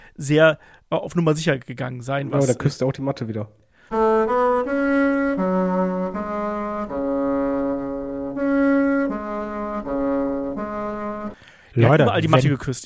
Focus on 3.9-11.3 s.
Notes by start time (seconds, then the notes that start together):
3.91 A3
4.26 B3
4.65 C#4
5.36 F#3
6.13 G#3
6.88 C#3
8.34 C#4
9.09 G#3
9.84 C#3
10.55 G#3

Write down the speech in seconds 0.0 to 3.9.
sehr äh, auf Nummer sicher gegangen sein. Aber Was, da küsst er auch die Matte wieder.